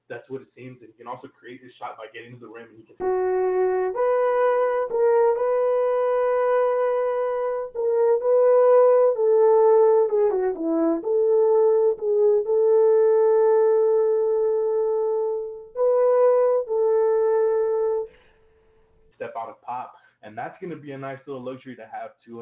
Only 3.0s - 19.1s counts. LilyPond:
\new Staff \with { instrumentName = "horn" } { \time 4/4 \tempo 4 = 127 fis'2 b'2 | ais'4 b'2.~ | b'2 ais'4 b'4~ | b'4 a'2 gis'8 fis'8 |
e'4 a'2 gis'4 | a'1~ | a'2. b'4~ | b'4 a'2. | }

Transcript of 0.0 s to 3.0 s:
That's what it seems. And he can also create his shot by getting to the rim and he can